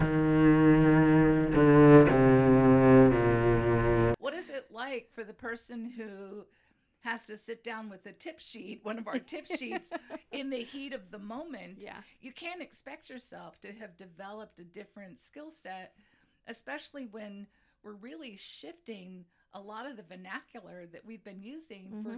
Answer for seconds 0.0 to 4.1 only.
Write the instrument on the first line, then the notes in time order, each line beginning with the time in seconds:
cello
0.00 D#3
1.55 D3
2.09 C3
3.11 A#2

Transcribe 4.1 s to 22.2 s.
what is it like for the person who has to sit down with a tip sheet, one of our tip sheets, in the heat of the moment? Yeah. You can't expect yourself to have developed a different skill set, especially when we're really shifting a lot of the vernacular that we've been using for mm-hmm.